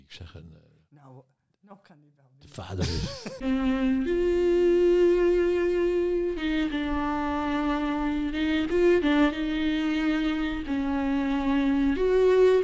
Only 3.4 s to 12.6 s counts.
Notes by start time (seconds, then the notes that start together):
3.41 C4
4.06 F4
6.36 D#4
6.70 D4
8.33 D#4
8.70 F4
9.02 D4
9.31 D#4
10.66 C#4
11.96 F#4